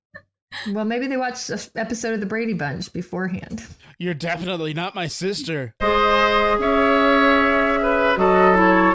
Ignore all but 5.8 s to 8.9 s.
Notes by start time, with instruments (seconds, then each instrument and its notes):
5.80 bassoon G#3, clarinet G#4, oboe C5, flute D#5
6.58 bassoon C#4, oboe C#5, flute E5
7.82 oboe B4
8.16 bassoon F#3, clarinet F#4, oboe A4, flute D#5
8.54 clarinet E4, flute C#5